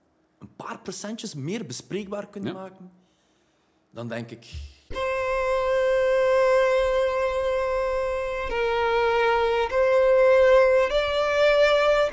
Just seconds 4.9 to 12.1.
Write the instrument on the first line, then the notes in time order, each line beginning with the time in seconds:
violin
4.94 C5
8.49 A#4
9.70 C5
10.90 D5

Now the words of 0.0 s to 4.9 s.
een paar procentjes meer bespreekbaar kunnen Ja. maken, dan denk ik